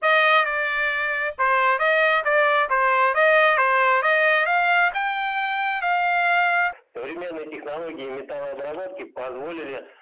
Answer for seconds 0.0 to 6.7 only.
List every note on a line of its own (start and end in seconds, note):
0.02 0.45 D#5
0.45 1.34 D5
1.38 1.78 C5
1.78 2.23 D#5
2.24 2.69 D5
2.69 3.14 C5
3.14 3.57 D#5
3.57 4.02 C5
4.02 4.46 D#5
4.46 4.90 F5
4.94 5.81 G5
5.81 6.71 F5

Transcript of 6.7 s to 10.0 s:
современные технологии металлообработки позволили